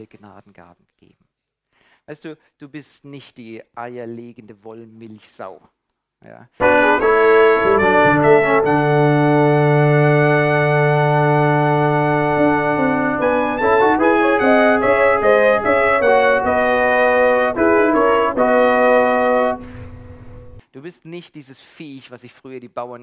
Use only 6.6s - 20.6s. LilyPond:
<<
  \new Staff \with { instrumentName = "trumpet" } { \time 4/4 \tempo 4 = 148 b'4 cis''2 d''4 | e''4 fis''2.~ | fis''1~ | fis''1~ |
fis''16 gis''4 a''4 gis''4 fis''8.~ | fis''16 e''4 dis''4 e''4 fis''8.~ | fis''16 dis''2~ dis''8. b'4 | cis''4 dis''2. | }
  \new Staff \with { instrumentName = "horn" } { \time 4/4 fis'8 gis'8 a'2.~ | a'1~ | a'1~ | a'1~ |
a'16 b'4 a'4 b'8 cis''8 dis''8.~ | dis''16 cis''4 c''4 cis''4.~ cis''16~ | cis''16 b'2~ b'8. gis'4 | ais'4 b'2. | }
  \new Staff \with { instrumentName = "trombone" } { \time 4/4 d'4 e'2 d'4~ | d'8 cis'8 d'2.~ | d'1~ | d'1~ |
d'4~ d'16 e'8 fis'8 gis'4.~ gis'16~ | gis'2.~ gis'16 fis'8.~ | fis'2. e'4~ | e'4 fis'2. | }
  \new Staff \with { instrumentName = "tuba" } { \time 4/4 b4 a4. g8 fis8 d8 | a4 d2.~ | d1~ | d2~ d16 d'4 c'8.~ |
c'16 b4 cis'8 dis'8 e'4 c'8.~ | c'16 cis'4 gis4 cis'4 ais8.~ | ais16 b2~ b8. e'8 dis'8 | cis'4 b2. | }
>>